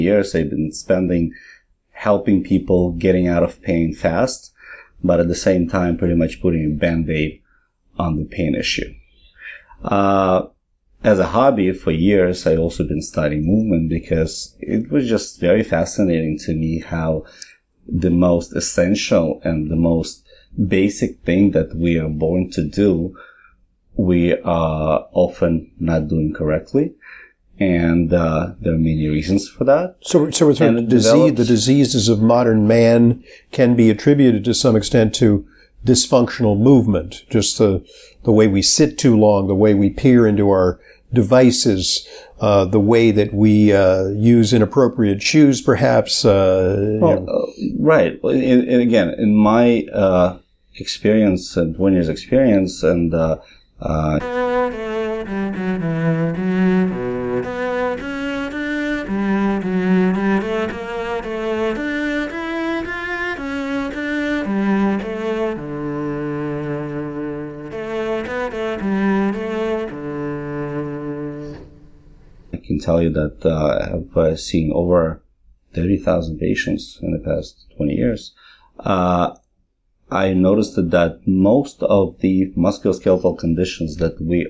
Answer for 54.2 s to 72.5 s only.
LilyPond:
\new Staff \with { instrumentName = "cello" } { \time 4/4 \tempo 4 = 111 b4 a4 g8 fis8 e4 | fis4 b,4 b4 cis'4 | d'4 g4 fis4 g8 a8 | ais4 a4 d'4 e'4 |
f'4 cis'4 d'4 g4 | a4 d2.~ | d4 a4 b8 a8 g4 | a4 d2. | }